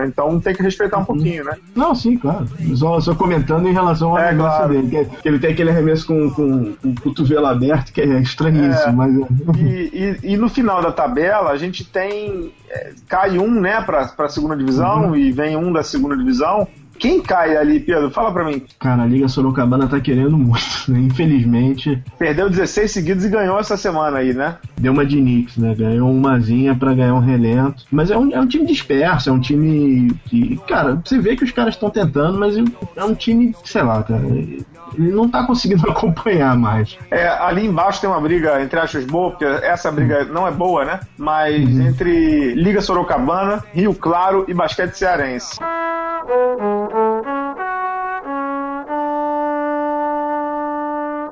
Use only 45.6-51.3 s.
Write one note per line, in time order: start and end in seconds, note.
45.60 46.24 E4
46.27 46.58 B3
46.58 46.90 G#3
46.90 47.23 A3
47.23 47.56 C#4
47.57 48.22 F#4
48.23 48.86 C#4
48.86 51.31 D4